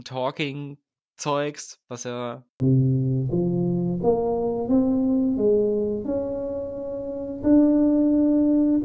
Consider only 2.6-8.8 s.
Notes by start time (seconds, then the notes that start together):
2.60 C3
3.31 F3
4.02 A#3
4.68 C4
5.37 G#3
6.04 C#4
7.43 D4